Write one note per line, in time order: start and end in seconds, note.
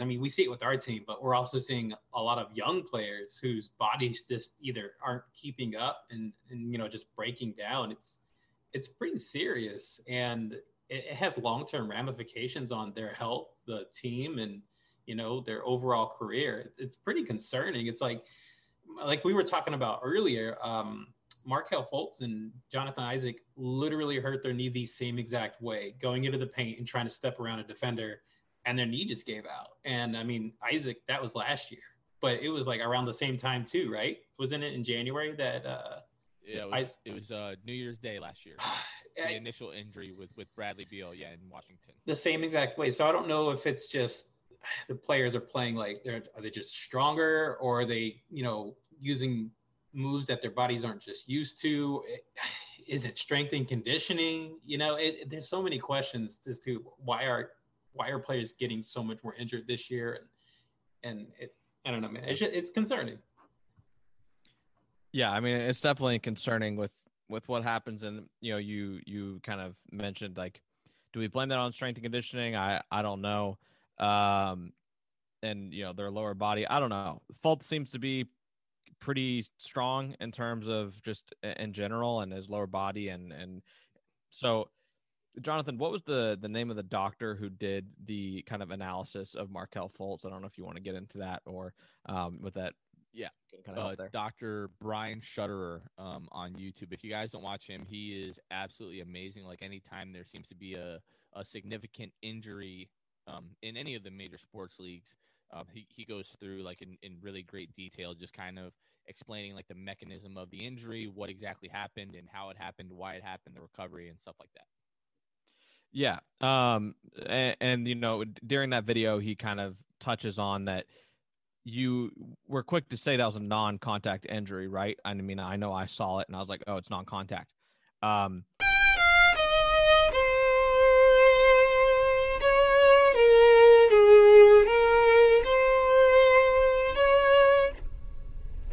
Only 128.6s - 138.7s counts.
128.60 128.96 G5
128.96 129.34 F5
129.35 130.11 D#5
130.12 132.39 C5
132.40 133.14 C#5
133.14 133.90 A#4
133.90 134.66 G#4
134.66 135.42 A#4
135.44 136.95 C5
136.95 137.71 C#5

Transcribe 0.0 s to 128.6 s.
I mean, we see it with our team, but we're also seeing a lot of young players whose bodies just either aren't keeping up and, and you know just breaking down. It's it's pretty serious, and it, it has long term ramifications on their health, the team, and you know their overall career. It's pretty concerning. It's like like we were talking about earlier. Um, Markelle Fultz and Jonathan Isaac literally hurt their knee the same exact way, going into the paint and trying to step around a defender, and their knee just gave out. And I mean, Isaac, that was last year, but it was like around the same time too, right? Wasn't it in January that? Uh, yeah, it was, I, it was uh, New Year's Day last year. the initial injury with with Bradley Beal, yeah, in Washington. The same exact way. So I don't know if it's just the players are playing like they're are they just stronger or are they you know using moves that their bodies aren't just used to? Is it strength and conditioning? You know, it, there's so many questions as to why are why are players getting so much more injured this year, and and it, I don't know, man, it's just, it's concerning. Yeah, I mean, it's definitely concerning with with what happens, and you know, you you kind of mentioned like, do we blame that on strength and conditioning? I I don't know. Um, and you know their lower body. I don't know. Fultz seems to be pretty strong in terms of just in general and his lower body and and so Jonathan, what was the the name of the doctor who did the kind of analysis of Markelle Fultz? I don't know if you want to get into that or um, with that. Yeah, kind of uh, Dr. Brian Sutterer um, on YouTube. If you guys don't watch him, he is absolutely amazing. Like anytime there seems to be a, a significant injury um, in any of the major sports leagues, um, he, he goes through like in, in really great detail, just kind of explaining like the mechanism of the injury, what exactly happened and how it happened, why it happened, the recovery and stuff like that. Yeah. Um, and, and, you know, during that video, he kind of touches on that you were quick to say that was a non-contact injury, right? I mean, I know I saw it and I was like, oh, it's non-contact. Um,